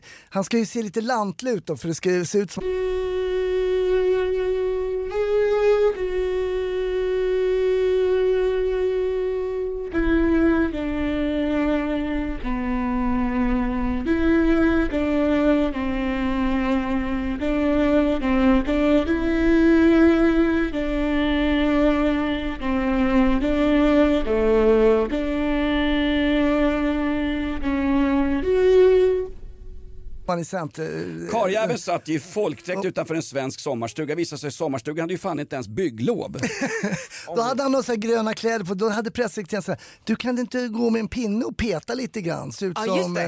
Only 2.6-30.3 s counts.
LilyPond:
\new Staff \with { instrumentName = "viola" } { \time 4/4 \tempo 4 = 72 fis'2. gis'4 | fis'1~ | fis'8. e'4 d'2 b16~ | b4.~ b16 e'4 d'4 c'16~ |
c'4.~ c'16 d'4 c'8 d'8 e'16~ | e'4.~ e'16 d'2~ d'16 | c'4 d'4 a4 d'4~ | d'2 cis'4 fis'4 | }